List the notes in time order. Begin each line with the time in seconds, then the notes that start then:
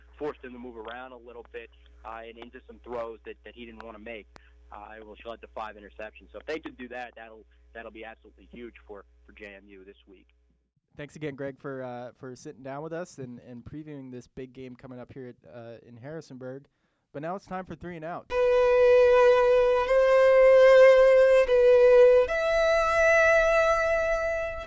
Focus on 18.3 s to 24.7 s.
18.30 B4
19.86 C5
21.47 B4
22.27 E5